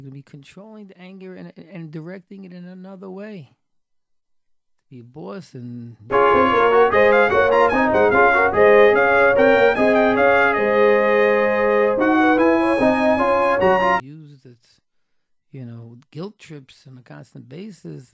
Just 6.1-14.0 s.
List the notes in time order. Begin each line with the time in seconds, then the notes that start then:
6.10 C#4 F4 G#4 C#5
6.33 C4
6.52 A#3 A#4
6.71 F#4
6.91 G#3 G#4 C5 D#5
7.11 F5
7.30 A#3 F#4 C#5 F#5
7.51 F4 A#5
7.68 C4 D#4 D#5 G#5
7.91 G#3 C5 F#5
8.10 C#4 F4 G#4 F5
8.33 F#4 A#4
8.52 G#3 G#4 C5 D#5
8.92 C#4 C#5 F5
9.35 C4 A#4 G5
9.55 A#3
9.74 C4 G#4 D#5 G#5
9.94 G5
10.14 C#4 C#5 F5
10.53 G#3 C5 D#5
11.97 D#4 F#4 F#5
12.19 B4
12.36 E4 G#5
12.59 C#5
12.79 C4 D#4 D#5
13.17 C#4 F4 C#5
13.59 F#3 F#4 A#5
13.80 F4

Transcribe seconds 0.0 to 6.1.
going to be controlling the anger and, and directing it in another way. To be a boss and